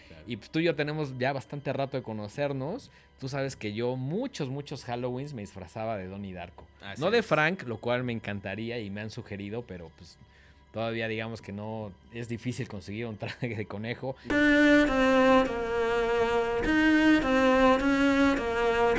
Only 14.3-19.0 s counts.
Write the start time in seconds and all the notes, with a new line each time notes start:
14.30 D4
14.87 C4
15.46 A#3
16.64 D#4
17.22 C4
17.80 C#4
18.37 A#3